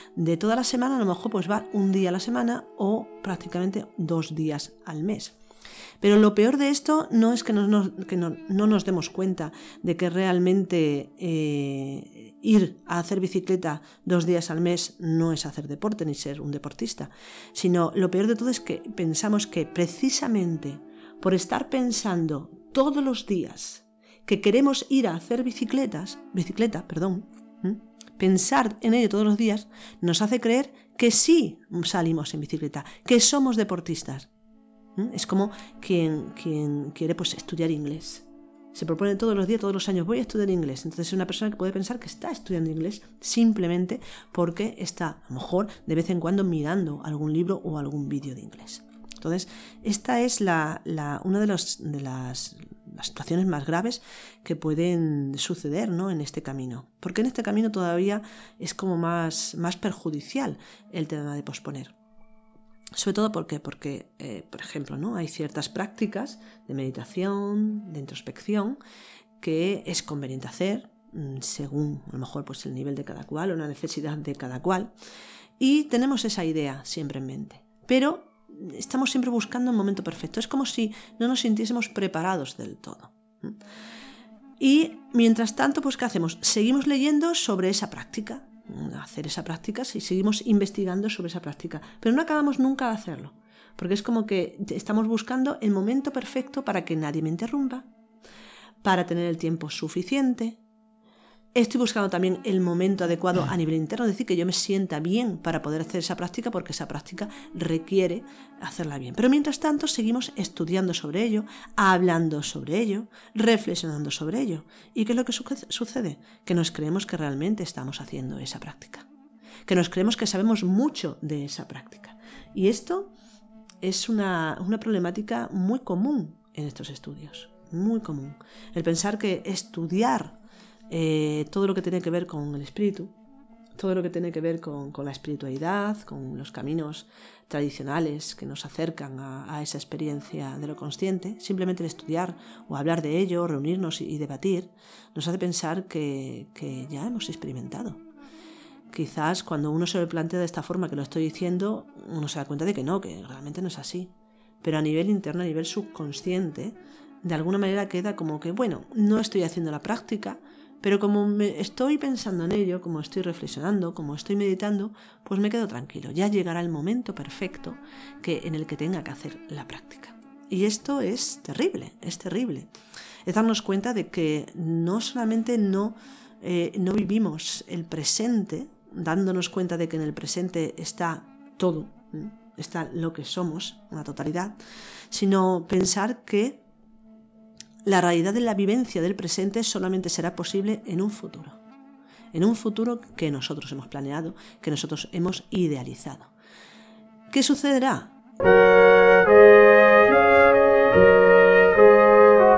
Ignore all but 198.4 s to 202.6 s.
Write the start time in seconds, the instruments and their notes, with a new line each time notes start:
198.40 tuba F#3, trombone A#4, horn C#5, trumpet F#5
199.24 tuba G#3, trombone G#4, horn C5, trumpet D#5
200.08 tuba C#4, horn C#5, trumpet F5
200.53 trumpet D#5
200.91 tuba F#3, trombone A#4
201.74 tuba G#3, trombone G#4, horn C5
202.38 trombone F#4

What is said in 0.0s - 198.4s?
de toda la semana, a lo mejor pues va un día a la semana o prácticamente dos días al mes. Pero lo peor de esto no es que, no, nos demos cuenta de que realmente eh, ir a hacer bicicleta dos días al mes no es hacer deporte ni ser un deportista, sino lo peor de todo es que pensamos que precisamente por estar pensando todos los días que queremos ir a hacer bicicletas, bicicleta, perdón, pensar en ello todos los días nos hace creer que sí salimos en bicicleta, que somos deportistas. Es como quien, quien quiere pues, estudiar inglés. Se propone todos los días, todos los años, voy a estudiar inglés. Entonces es una persona que puede pensar que está estudiando inglés simplemente porque está, a lo mejor, de vez en cuando mirando algún libro o algún vídeo de inglés. Entonces, esta es la, una de, de las, situaciones más graves que pueden suceder ¿no? en este camino. Porque en este camino todavía es como más, más perjudicial el tema de posponer. Sobre todo ¿por porque, eh, por ejemplo, ¿no? hay ciertas prácticas de meditación, de introspección, que es conveniente hacer mm, según a lo mejor pues, el nivel de cada cual o la necesidad de cada cual. Y tenemos esa idea siempre en mente. Pero estamos siempre buscando un momento perfecto. Es como si no nos sintiésemos preparados del todo. Y mientras tanto, pues ¿qué hacemos? Seguimos leyendo sobre esa práctica, hacer esa práctica y seguimos investigando sobre esa práctica, pero no acabamos nunca de hacerlo, porque es como que estamos buscando el momento perfecto para que nadie me interrumpa, para tener el tiempo suficiente. Estoy buscando también el momento adecuado a nivel interno, es decir, que yo me sienta bien para poder hacer esa práctica, porque esa práctica requiere hacerla bien. Pero mientras tanto, seguimos estudiando sobre ello, hablando sobre ello, reflexionando sobre ello. ¿Y qué es lo que sucede? Que nos creemos que realmente estamos haciendo esa práctica. Que nos creemos que sabemos mucho de esa práctica. Y esto es una, una problemática muy común en estos estudios. Muy común. El pensar que estudiar eh, todo lo que tiene que ver con el espíritu, todo lo que tiene que ver con, la espiritualidad, con los caminos tradicionales que nos acercan a, esa experiencia de lo consciente, simplemente el estudiar o hablar de ello, reunirnos y, debatir, nos hace pensar que, que, ya hemos experimentado. Quizás cuando uno se lo plantea de esta forma que lo estoy diciendo, uno se da cuenta de que no, que realmente no es así. Pero a nivel interno, a nivel subconsciente, de alguna manera queda como que, bueno, no estoy haciendo la práctica, pero como me estoy pensando en ello, como estoy reflexionando, como estoy meditando, pues me quedo tranquilo. Ya llegará el momento perfecto que, en el que tenga que hacer la práctica. Y esto es terrible, es terrible. Es darnos cuenta de que no solamente no, eh, no vivimos el presente, dándonos cuenta de que en el presente está todo, está lo que somos, una totalidad, sino pensar que la realidad de la vivencia del presente solamente será posible en un futuro. En un futuro que nosotros hemos planeado, que nosotros hemos idealizado. ¿Qué sucederá?